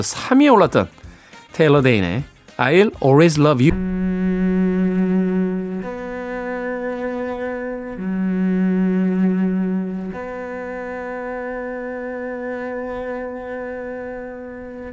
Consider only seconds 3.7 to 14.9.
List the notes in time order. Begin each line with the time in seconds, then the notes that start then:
3.70 F#3
5.82 B3
7.97 F#3
10.13 B3